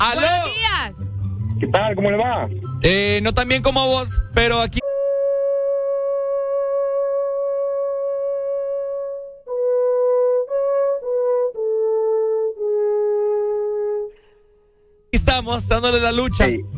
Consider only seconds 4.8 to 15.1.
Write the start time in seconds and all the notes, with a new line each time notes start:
4.80 C#5
9.46 B4
10.47 C#5
11.01 B4
11.54 A4
12.56 G#4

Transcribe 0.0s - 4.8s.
¡Aló! Buenos días. ¿Qué tal? ¿Cómo le va? Eh, no tan bien como vos, pero aquí